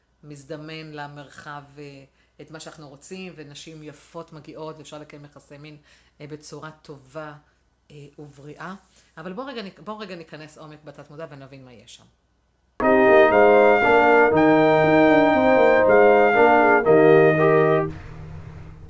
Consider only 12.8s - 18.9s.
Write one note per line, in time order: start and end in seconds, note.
12.80 13.06 C4
12.80 13.81 D#4
12.80 13.30 G4
12.80 13.31 D#5
13.08 13.30 A#3
13.30 13.81 G#3
13.30 13.81 C5
13.30 14.32 F5
13.83 14.31 A#3
13.83 14.31 D4
13.83 15.33 A#4
14.31 14.82 D#3
14.31 16.32 D#4
14.31 15.87 G5
14.83 15.08 D#4
15.08 15.33 D4
15.33 15.56 C4
15.33 16.34 C5
15.56 15.81 A#3
15.87 16.36 G#3
15.87 16.84 F5
16.33 16.86 A#3
16.33 16.82 D4
16.33 16.59 A#4
16.59 16.84 G#4
16.82 17.87 D#3
16.82 17.33 A#3
16.82 17.35 G4
16.82 17.85 D#5
17.35 17.89 G4
17.35 17.85 A#4